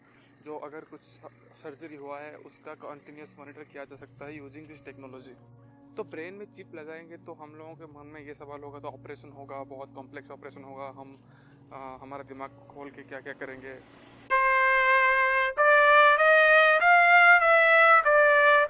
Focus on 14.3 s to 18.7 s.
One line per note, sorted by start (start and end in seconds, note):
14.30 15.55 C5
15.57 16.17 D5
16.17 16.80 D#5
16.80 17.40 F5
17.40 18.02 E5
18.04 18.66 D5